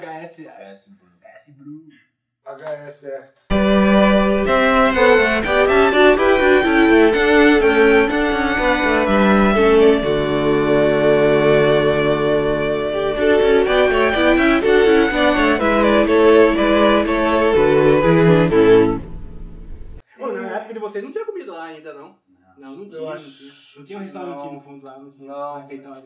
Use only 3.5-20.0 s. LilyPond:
<<
  \new Staff \with { instrumentName = "violin" } { \time 4/4 \tempo 4 = 124 d''2 e''4 fis''4 | g''8 a''4 g''2 fis''8~ | fis''8 g''4 fis''2 e''8~ | e''4 d''2.~ |
d''1~ | d''4 g''2 fis''4~ | fis''4 e''8 d''8 cis''4 d''4 | cis''4 b'2 a'4 | }
  \new Staff \with { instrumentName = "violin" } { \time 4/4 b'2 c''2 | d''8 e''8 d''8 b'4 a'4.~ | a'2~ a'8 b'4.~ | b'8 a'4 fis'2~ fis'8~ |
fis'2.~ fis'8 g'8 | a'4 d''8 cis''8 d''8 e''8 a'4 | d''8 cis''8 b'4 a'4 b'4 | a'2 gis'4 e'4 | }
  \new Staff \with { instrumentName = "viola" } { \time 4/4 g'2. a'4 | g'4 fis'8 g'8 fis'8 e'4 d'8~ | d'8 a4 d'2~ d'8~ | d'8 cis'4 a2~ a8~ |
a1 | fis'2 e'4 fis'8 e'8 | d'4 e'2.~ | e'4 fis'4 e'8 d'8 cis'4 | }
  \new Staff \with { instrumentName = "cello" } { \time 4/4 g2 c'4 b8 a8 | b8 cis'8 d'8 e'8 d'8 cis'8 a8 d'8~ | d'8 cis'4 d'8 cis'8 b8 a8 g8~ | g8 a4 d2~ d8~ |
d1 | d'8 cis'8 b8 a8 b8 cis'8 d'8 cis'8 | b8 a8 gis4 a4 gis4 | a4 d4 e4 a,4 | }
>>